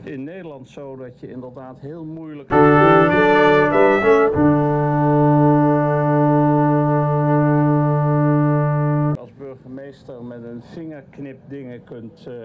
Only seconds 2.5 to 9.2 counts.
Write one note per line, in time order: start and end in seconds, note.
2.50 2.81 D3
2.50 4.01 D4
2.50 2.77 F#4
2.50 3.09 A4
2.77 3.11 E3
2.77 3.07 G4
3.09 3.71 F#3
3.09 3.70 A4
3.09 3.70 D5
3.70 4.02 G3
3.70 4.01 B4
3.70 4.30 E5
4.01 4.32 A3
4.01 4.32 C#4
4.01 9.15 A4
4.30 9.15 D3
4.30 9.15 D4
4.30 9.15 F#5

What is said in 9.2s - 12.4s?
als burgemeester met een vingerknip dingen kunt,